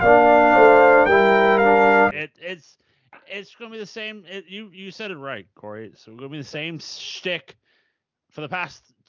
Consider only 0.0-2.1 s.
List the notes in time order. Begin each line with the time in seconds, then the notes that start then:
0.00 A#3 D4 D5 F5
0.54 A3 C5
1.05 G3 E4 A#4 G5
1.57 D4 F5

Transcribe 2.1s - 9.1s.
it it's it's gonna be the same. It, you you said it right, Corey. So it's gonna be the same shtick for the past